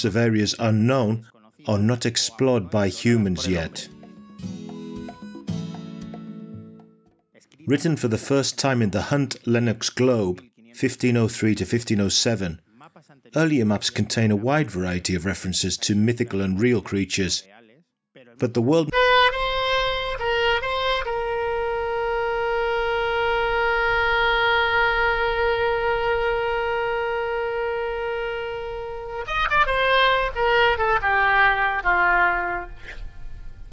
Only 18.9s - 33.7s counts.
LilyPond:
\new Staff \with { instrumentName = "oboe" } { \time 4/4 \tempo 4 = 139 b'4 c''2 ais'4 | c''4 ais'2.~ | ais'1~ | ais'1~ |
ais'1~ | ais'1 | dis''8 d''8 c''4. ais'4 a'8 | g'2 f'2 | }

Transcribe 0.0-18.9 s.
of areas unknown or not explored by humans yet. Written for the first time in the Hunt Lenox Globe, 1503 to 1507, earlier maps contain a wide variety of references to mythical and real creatures, but the world